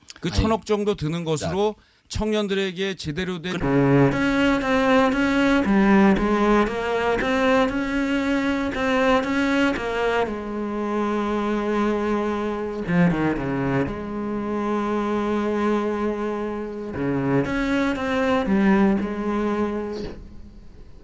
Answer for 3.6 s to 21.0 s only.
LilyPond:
\new Staff \with { instrumentName = "cello" } { \time 4/4 \tempo 4 = 117 cis4 cis'4 c'4 cis'4 | g4 gis4 ais4 c'4 | cis'2 c'4 cis'4 | ais4 gis2.~ |
gis2 f8 dis8 cis4 | gis1~ | gis2 cis4 cis'4 | c'4 g4 gis2 | }